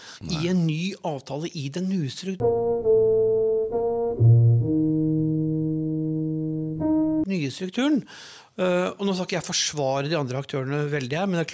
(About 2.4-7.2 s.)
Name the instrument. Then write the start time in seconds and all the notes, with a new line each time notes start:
tuba
2.40 A#3
2.82 A3
3.71 A#3
4.18 A#2
4.60 D#3
6.80 D#4